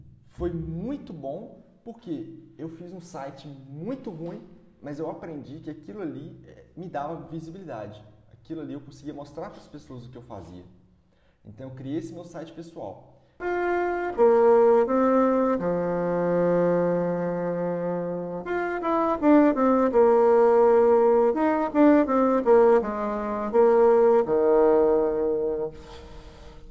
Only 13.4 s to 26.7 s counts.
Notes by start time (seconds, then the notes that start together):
13.40 F4
14.16 A#3
14.86 C4
15.59 F3
18.44 F4
18.81 E4
19.21 D4
19.54 C4
19.92 A#3
21.34 D#4
21.73 D4
22.06 C4
22.44 A#3
22.81 G#3
23.51 A#3
24.25 D#3